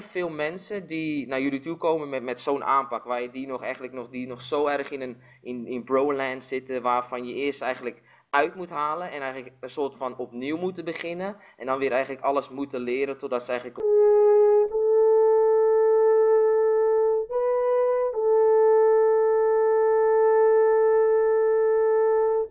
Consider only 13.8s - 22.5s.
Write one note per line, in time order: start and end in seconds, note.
13.80 14.67 G#4
14.70 17.29 A4
17.29 18.13 B4
18.13 22.48 A4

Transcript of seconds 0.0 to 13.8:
er veel mensen die naar jullie toe komen met, met zo'n aanpak, waar je die nog eigenlijk nog, die nog zo erg in een in, in broland zitten, waarvan je eerst eigenlijk uit moet halen en eigenlijk een soort van opnieuw moeten beginnen en dan weer eigenlijk alles moeten leren totdat ze eigenlijk